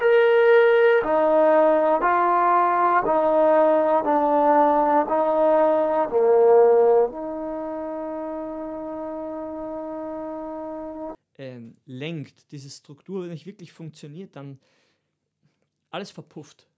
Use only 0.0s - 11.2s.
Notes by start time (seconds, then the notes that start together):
0.00 A#4
1.03 D#4
2.01 F4
3.05 D#4
4.04 D4
5.08 D#4
6.09 A#3
7.08 D#4